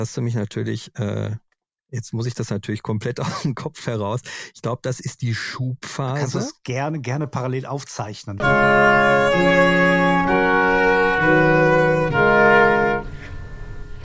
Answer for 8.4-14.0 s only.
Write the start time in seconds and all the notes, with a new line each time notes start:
8.40 C#3 G#3 F4 C#5
9.31 F3 C#4 G#4
10.26 F#3 F#4 A#4
11.18 D#3 F#3 B4
12.09 C#3 G#3 F4 A#4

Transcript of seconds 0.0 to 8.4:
hast du mich natürlich, äh, jetzt muss ich das natürlich komplett aus dem Kopf heraus. Ich glaube, das ist die Schubphase. Kannst du es gerne, gerne parallel aufzeichnen.